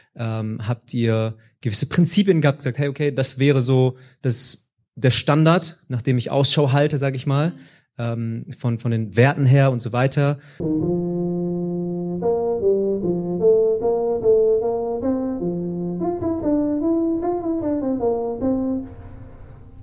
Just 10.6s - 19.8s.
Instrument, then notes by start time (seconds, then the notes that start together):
tuba
10.60 D#3
10.80 F3
12.21 A#3
12.61 G3
13.03 F3
13.39 A3
13.81 A#3
14.21 A3
14.61 A#3
15.01 C4
15.40 F3
16.00 F4
16.21 E4
16.42 D4
16.81 E4
17.21 F4
17.41 E4
17.61 D4
17.81 C4
17.99 A#3
18.40 C4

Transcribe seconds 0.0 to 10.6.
Ähm, habt ihr gewisse Prinzipien gehabt, gesagt, hey, okay, das wäre so das der Standard, nach dem ich Ausschau halte, sage ich mal, ähm, von, von den Werten her und so weiter.